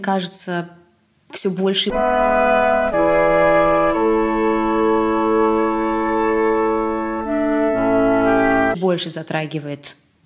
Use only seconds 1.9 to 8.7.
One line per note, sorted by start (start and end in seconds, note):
1.90 2.92 G#3
1.90 2.92 B3
1.90 2.91 B4
1.90 2.91 E5
2.91 3.93 E3
2.91 7.25 E4
2.91 3.93 G#4
2.91 3.93 D5
3.93 7.73 A3
3.93 8.24 A4
3.93 7.23 C#5
7.25 7.71 D4
7.25 8.74 E5
7.71 8.74 A2
7.71 8.73 C#4
8.24 8.74 G4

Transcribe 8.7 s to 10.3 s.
и больше затрагивает